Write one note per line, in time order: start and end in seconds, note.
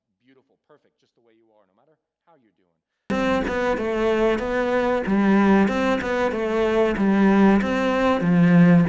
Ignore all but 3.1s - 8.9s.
3.10 3.42 C4
3.47 3.77 B3
3.77 4.39 A3
4.39 5.03 B3
5.06 5.68 G3
5.68 6.00 C4
6.01 6.31 B3
6.31 6.95 A3
6.97 7.61 G3
7.61 8.21 C4
8.21 8.84 F3